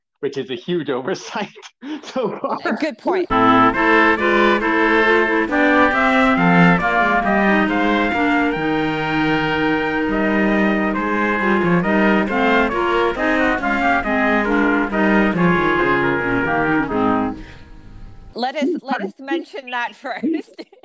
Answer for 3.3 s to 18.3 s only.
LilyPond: <<
  \new Staff \with { instrumentName = "trumpet" } { \time 4/4 \tempo 4 = 137 a'4 c''4 d''4 c''4~ | c''4 d''4 e''4 f''4 | d''4 dis''4 f''2 | g''2.~ g''8 dis''8~ |
dis''4. c''4. cis''8 dis''8~ | dis''8 f''4 cis''4 dis''4 f''8~ | f''8 dis''4 ais'4 dis''4 cis''8~ | cis''8 c''8 ais'2 gis'4 | }
  \new Staff \with { instrumentName = "oboe" } { \time 4/4 e'4 a'4 b'4 a'4~ | a'4 g'2 a'4 | f'4 g'4 c''4 ais'4~ | ais'1~ |
ais'4. gis'2 ais'8~ | ais'8 c''4 ais'4 gis'8 fis'8 f'8 | g'8 gis'4 f'4 ais'4 gis'8~ | gis'2 g'4 dis'4 | }
  \new Staff \with { instrumentName = "clarinet" } { \time 4/4 c'4 e'4 f'4 e'4 | f'8 e'8 d'4 c'2 | ais4. dis'4. d'4 | dis'1~ |
dis'2~ dis'8 f'4 dis'8~ | dis'8 c'4 f'4 dis'4 gis8 | ais8 c'4 d'4 dis'4 f'8~ | f'4. cis'8 ais8 dis'16 cis'16 c'4 | }
  \new Staff \with { instrumentName = "cello" } { \time 4/4 a,4 a4 gis4 a4~ | a4 b4 c'4 f4 | ais8 gis8 g4 gis4 ais4 | dis2.~ dis8 g8~ |
g4. gis4 g8 f8 g8~ | g8 a4 ais4 c'4 cis'8~ | cis'8 gis2 g4 f8 | dis8 cis4 ais,8 dis4 gis,4 | }
>>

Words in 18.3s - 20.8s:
Let us let us mention that first